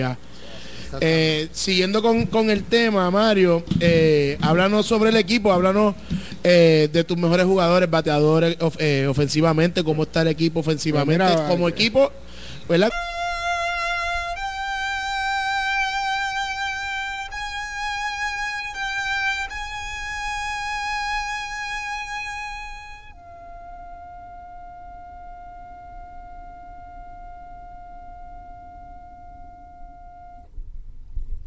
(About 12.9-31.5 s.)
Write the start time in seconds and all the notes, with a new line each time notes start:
12.90 F5
14.35 G5
17.31 G#5
18.74 G5
19.49 G#5
23.12 F5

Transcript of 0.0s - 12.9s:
A. Eh, siguiendo con, con el tema Mario eh, háblanos sobre el equipo háblanos eh, de tus mejores jugadores bateadores of- eh, ofensivamente cómo está el equipo ofensivamente Pues mira, como eh, equipo ¿verdad?